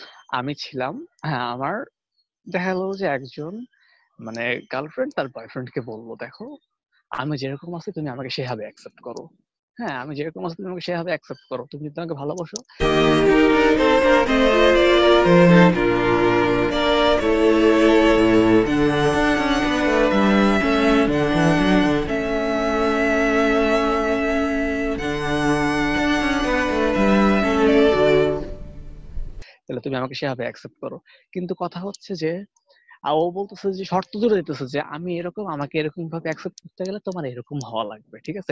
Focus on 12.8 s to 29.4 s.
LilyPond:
<<
  \new Staff \with { instrumentName = "violin" } { \time 4/4 \tempo 4 = 123 dis''4 ais'4 c''4 dis''4 | d''4 c''4 ais'2 | d''4 cis''2. | fis''2. e''4~ |
e''4 fis''2 e''4~ | e''1~ | e''4 fis''2.~ | fis''4 e''4. d''4. | }
  \new Staff \with { instrumentName = "violin" } { \time 4/4 g'2 a'8 ais'8 c''4~ | c''8 ais'4 a'8 f'2 | ais'4 a'2.~ | a'2 b'2 |
a'1~ | a'1~ | a'1 | b'2 a'2 | }
  \new Staff \with { instrumentName = "viola" } { \time 4/4 ais4 dis'4. d'8 c'8 f'8~ | f'4. dis'8 d'2~ | d'4 e'2. | d'1 |
cis'4 d'2 cis'4~ | cis'1~ | cis'4 d'2.~ | d'2 cis'4 fis'4 | }
  \new Staff \with { instrumentName = "cello" } { \time 4/4 dis4 dis'8 d'8 c'8 ais8 a4 | ais4 f4 ais,2 | ais4 a2 a,4 | d4 d'8 cis'8 b8 a8 g4 |
a4 d8 e8 fis8 d8 a4~ | a1~ | a4 d2 d'8 cis'8 | b8 a8 g4 a4 d4 | }
>>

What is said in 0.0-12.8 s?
আমি ছিলাম হ্যাঁ আমার দেখা গেলো যে একজন মানে গার্লফ্রেন্ড তার বয়ফ্রেন্ডকে বলব দেখো। আমি যেরকম আছি তুমি আমাকে সেভাবে অ্যাকসেপ্ট করো। হ্যাঁ আমি যেরকম আছি তুমি আমাকে সেভাবে অ্যাকসেপ্ট করো। তুমি যদি আমাকে ভালোবাসো